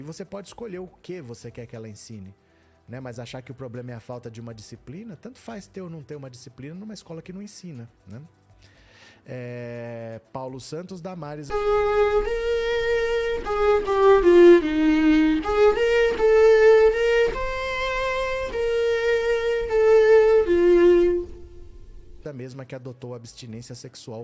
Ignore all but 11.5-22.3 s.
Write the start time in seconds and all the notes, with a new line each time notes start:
11.50 G#4
12.25 A#4
13.44 G#4
13.86 G4
14.23 F4
14.61 D#4
15.43 G#4
15.76 A#4
16.18 A4
16.93 A#4
17.34 C5
18.52 A#4
19.69 A4
20.45 F4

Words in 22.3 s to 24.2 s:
a mesma que adotou a abstinência sexual